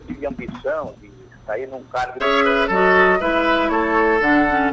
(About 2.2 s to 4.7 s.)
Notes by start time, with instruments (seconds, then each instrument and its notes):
2.20 bassoon C#4, clarinet G#4, oboe C#5, flute E5
2.44 oboe B4
2.67 bassoon F#3, clarinet F#4, oboe A4, flute D#5
3.20 bassoon G#3, clarinet E4, oboe B4, flute E5
3.69 bassoon A3, oboe A4, flute C#5
4.20 bassoon D3, clarinet D4, flute F#5
4.50 clarinet C#4